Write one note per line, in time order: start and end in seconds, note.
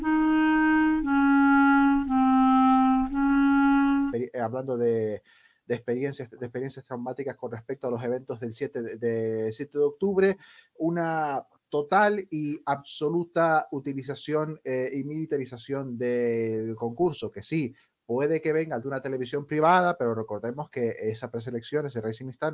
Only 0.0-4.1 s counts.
0.00 1.02 D#4
1.02 2.05 C#4
2.05 3.08 C4
3.09 4.13 C#4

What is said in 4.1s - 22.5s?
hablando de, experiencias, de experiencias traumáticas con respecto a los eventos del 7 de, 7 de octubre, una total y absoluta utilización eh, y militarización del concurso, que sí, Puede que venga de una televisión privada, pero recordemos que esa preselección, ese Racing Star,